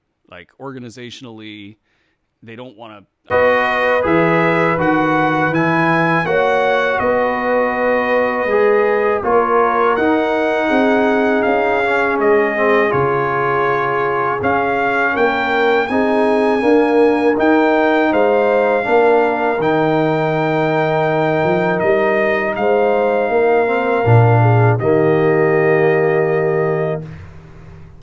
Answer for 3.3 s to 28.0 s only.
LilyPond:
<<
  \new Staff \with { instrumentName = "trumpet" } { \time 4/4 \tempo 4 = 81 dis''4 e''4 fis''4 gis''4 | fis''4 dis''2. | cis''4 fis''2 f''4 | dis''4 cis''2 f''4 |
g''4 gis''2 g''4 | f''2 g''2~ | g''4 dis''4 f''2~ | f''4 dis''2. | }
  \new Staff \with { instrumentName = "horn" } { \time 4/4 b'1 | cis''4 b'2. | ais'2 gis'2~ | gis'1 |
ais'4 gis'4 ais'2 | c''4 ais'2.~ | ais'2 c''4 ais'4~ | ais'8 gis'8 g'2. | }
  \new Staff \with { instrumentName = "trombone" } { \time 4/4 fis'4 gis'4 fis'4 e'4 | fis'2. gis'4 | f'4 dis'2~ dis'8 cis'8~ | cis'8 c'8 f'2 cis'4~ |
cis'4 dis'4 ais4 dis'4~ | dis'4 d'4 dis'2~ | dis'2.~ dis'8 c'8 | d'4 ais2. | }
  \new Staff \with { instrumentName = "tuba" } { \time 4/4 b4 e4 dis4 e4 | ais4 b2 gis4 | ais4 dis'4 c'4 cis'4 | gis4 cis2 cis'4 |
ais4 c'4 d'4 dis'4 | gis4 ais4 dis2~ | dis8 f8 g4 gis4 ais4 | ais,4 dis2. | }
>>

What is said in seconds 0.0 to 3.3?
Like organizationally, they don't want to.